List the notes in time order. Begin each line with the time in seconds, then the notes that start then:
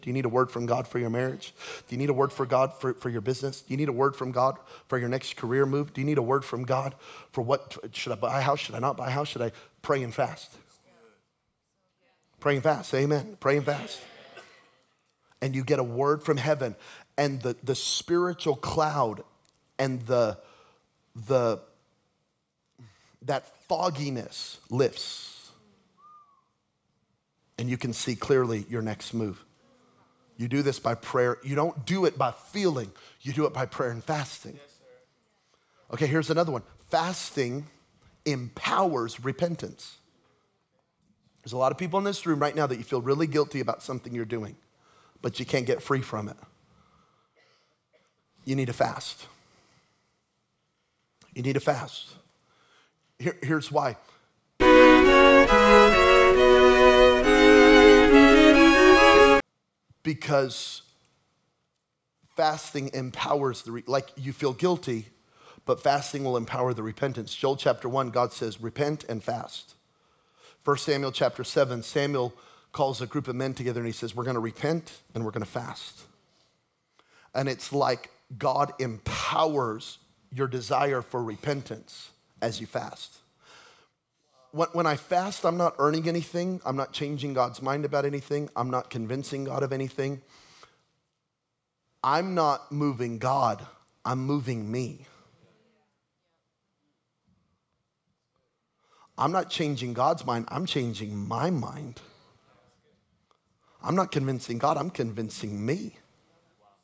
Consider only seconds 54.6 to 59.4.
54.60 B3 D#4 F#4 B4
55.03 A#3 C#4 C#5
55.46 G#3 G#4 B4 E5
55.90 A#3 F#4 C#5
56.34 B3 B4 D#5
57.21 C4 D#4 G#4 F#5
58.09 C#4 E5
58.31 D#4 D#5
58.54 E4 C#5 G#5
58.74 D#4 F#4
58.94 E4 G#4
59.19 C#4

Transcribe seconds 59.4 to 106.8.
because fasting empowers the, re- like you feel guilty, but fasting will empower the repentance. Joel chapter 1, God says, repent and fast. 1 Samuel chapter 7, Samuel calls a group of men together and he says, We're going to repent and we're going to fast. And it's like God empowers your desire for repentance as you fast. When, I fast, I'm not earning anything. I'm not changing God's mind about anything. I'm not convincing God of anything. I'm not moving God, I'm moving me. I'm not changing God's mind, I'm changing my mind. I'm not convincing God, I'm convincing me.